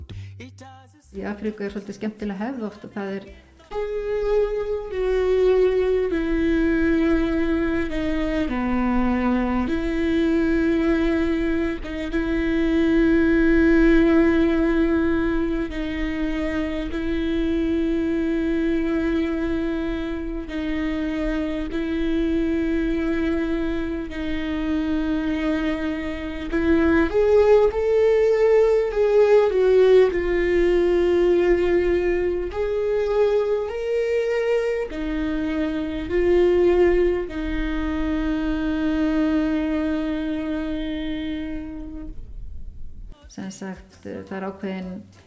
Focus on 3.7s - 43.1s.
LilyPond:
\new Staff \with { instrumentName = "viola" } { \time 4/4 \tempo 4 = 50 gis'4 fis'4 e'4. dis'8 | b4 e'4.~ e'16 dis'16 e'4~ | e'2 dis'4 e'4~ | e'2 dis'4 e'4~ |
e'4 dis'2 e'8 gis'8 | a'4 gis'8 fis'8 f'2 | gis'4 ais'4 dis'4 f'4 | dis'1 | }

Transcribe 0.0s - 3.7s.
Í Afríku er svolítið skemmtilega hefð ofta, það er,